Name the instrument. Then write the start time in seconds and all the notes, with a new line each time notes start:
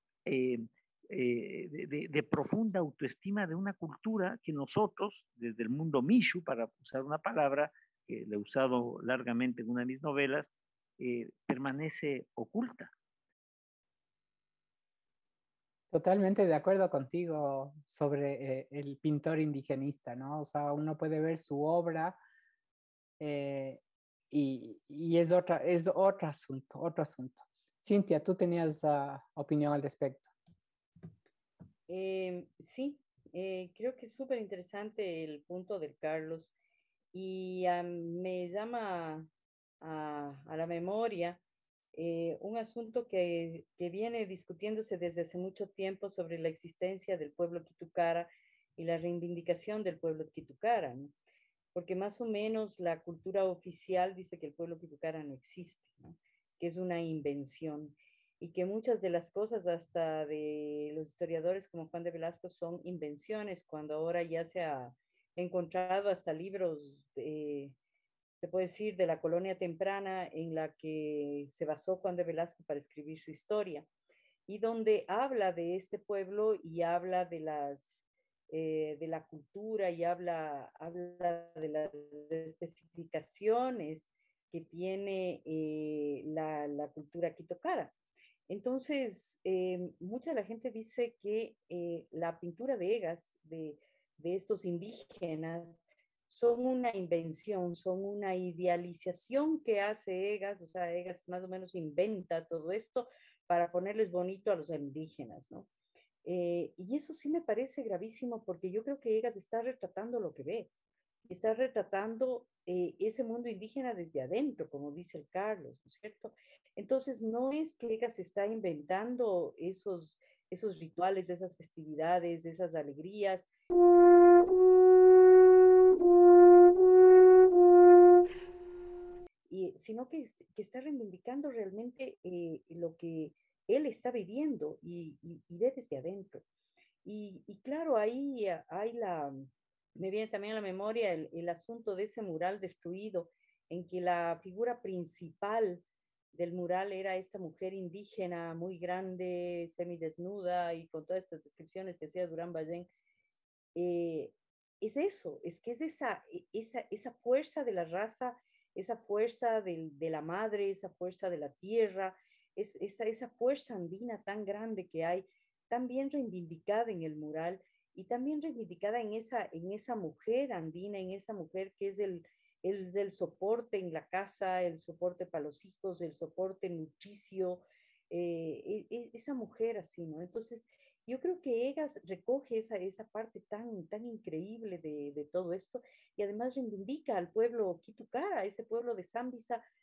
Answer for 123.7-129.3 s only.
horn
123.70 F4
124.47 F#4
125.99 F4
126.75 F#4
127.50 F4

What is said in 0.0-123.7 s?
eh, eh, de, profunda autoestima de una cultura que nosotros, desde el mundo Mishu, para usar una palabra que le he usado largamente en una de mis novelas, eh, permanece oculta. Totalmente de acuerdo contigo sobre el pintor indigenista, ¿no? O sea, uno puede ver su obra eh, y, es, otra, es otro asunto, otro asunto. Cintia, tú tenías uh, opinión al respecto. Eh, sí, eh, creo que es súper interesante el punto del Carlos y me llama a la memoria un asunto que, que, viene discutiéndose desde hace mucho tiempo sobre la existencia del pueblo Quitucara y la reivindicación del pueblo Quitucara. porque más o menos la cultura oficial dice que el pueblo quitucara no existe, que es una invención y que muchas de las cosas hasta de los historiadores como Juan de Velasco son invenciones, cuando ahora ya se ha encontrado hasta libros, de, se puede decir, de la colonia temprana en la que se basó Juan de Velasco para escribir su historia, y donde habla de este pueblo y habla de las eh, de la cultura y habla, habla de las especificaciones que tiene eh, la, la, cultura quitocada. Entonces, eh, mucha la gente dice que la pintura de Egas, de, de estos indígenas, son una invención, son una idealización que hace Egas, o sea, Egas más o menos inventa todo esto para ponerles bonito a los indígenas, ¿no? Eh, y eso sí me parece gravísimo porque yo creo que Egas está retratando lo que ve, está retratando eh, ese mundo indígena desde adentro, como dice Carlos, ¿no es cierto? Entonces, no es que Egas está inventando esos, esos rituales, esas festividades, esas alegrías,